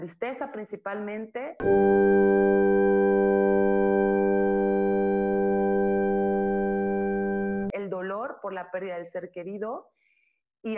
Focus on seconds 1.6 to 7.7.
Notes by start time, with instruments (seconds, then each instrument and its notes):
1.60 tuba G3, trombone D4, horn B4, trumpet G5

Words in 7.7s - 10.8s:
el dolor por la pérdida del ser querido y